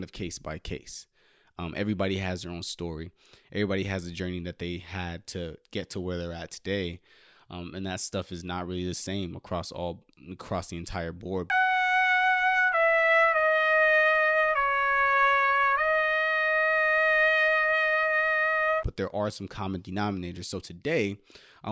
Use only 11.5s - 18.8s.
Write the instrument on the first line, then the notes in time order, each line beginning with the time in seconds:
trumpet
11.50 F#5
12.72 E5
13.34 D#5
14.55 C#5
15.77 D#5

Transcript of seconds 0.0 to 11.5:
of case by case. Um, everybody has their own story. Everybody has a journey that they had to get to where they're at today. Um, and that stuff is not really the same across all across the entire board,